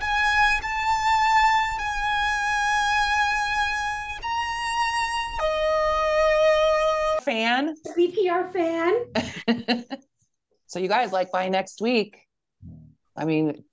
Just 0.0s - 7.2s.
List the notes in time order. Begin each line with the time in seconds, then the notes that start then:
0.00 G#5
0.62 A5
1.78 G#5
4.22 A#5
5.39 D#5